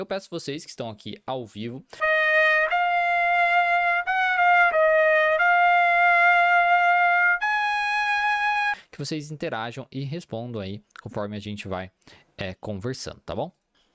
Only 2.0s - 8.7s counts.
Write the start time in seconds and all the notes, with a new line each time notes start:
2.00 D#5
2.70 F5
4.06 F#5
4.37 F5
4.72 D#5
5.38 F5
7.40 G#5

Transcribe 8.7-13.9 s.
que vocês interajam e respondam aí conforme a gente vai é, conversando, tá bom?